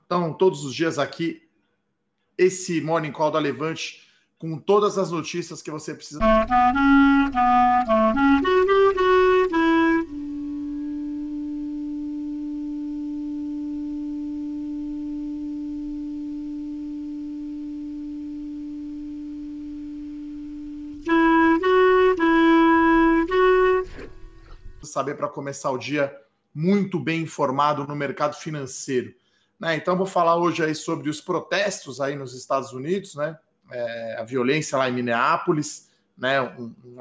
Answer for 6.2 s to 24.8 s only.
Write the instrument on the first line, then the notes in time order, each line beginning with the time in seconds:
clarinet
6.20 A3
6.49 B3
6.73 C#4
7.33 B3
7.86 A3
8.13 C#4
8.42 F#4
8.65 G4
8.94 F#4
9.50 E4
10.03 D4
21.06 E4
21.60 F#4
22.17 E4
23.28 F#4